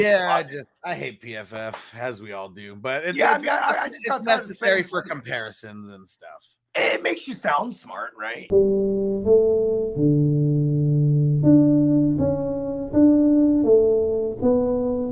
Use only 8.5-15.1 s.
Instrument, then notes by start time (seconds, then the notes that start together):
tuba
8.50 G3
9.24 A3
9.95 D3
11.43 D4
12.18 C#4
12.92 D4
13.63 A3
14.42 B3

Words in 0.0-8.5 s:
Yeah, I just I hate PFF as we all do, but it's, Yeah, I mean, I- I just it's got tired of necessary for comparisons and stuff. it makes you sound smart, right?